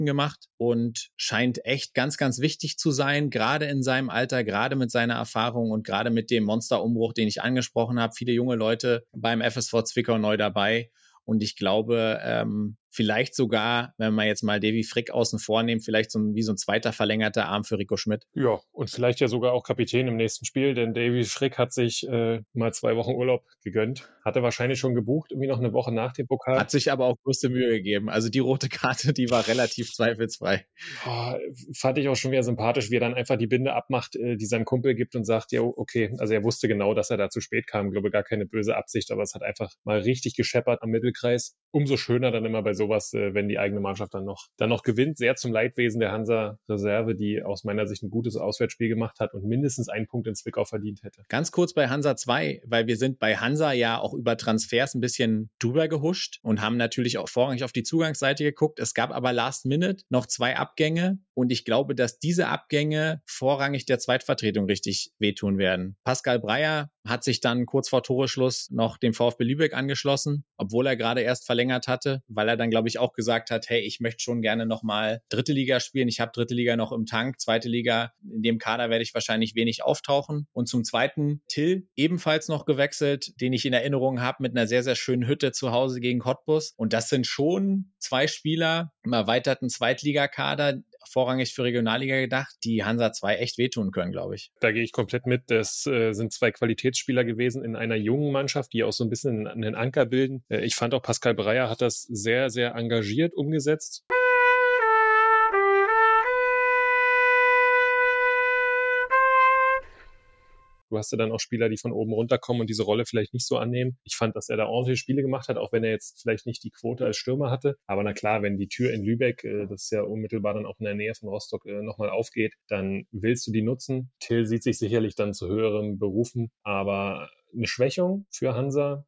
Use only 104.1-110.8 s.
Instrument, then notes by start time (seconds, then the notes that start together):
trumpet
104.10 B4
104.79 A4
105.52 G4
105.87 A4
106.24 B4
109.10 C5